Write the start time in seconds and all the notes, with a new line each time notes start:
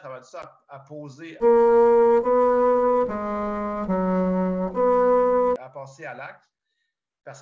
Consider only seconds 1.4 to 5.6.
1.40 A#3
2.22 B3
3.07 G#3
3.87 F#3
4.73 B3